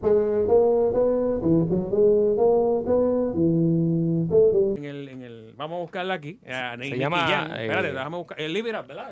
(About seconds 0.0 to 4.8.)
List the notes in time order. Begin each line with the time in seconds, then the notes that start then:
0.02 G#3
0.48 A#3
0.93 B3
1.41 E3
1.69 F#3
1.91 G#3
2.37 A#3
2.86 B3
3.34 E3
4.30 A3
4.52 G3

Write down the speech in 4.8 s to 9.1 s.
en el, en el, vamos a buscarla aquí. Ah, Nicky llama, Jam. eh, Espérate, déjame buscar. El Live It Up, ¿verdad?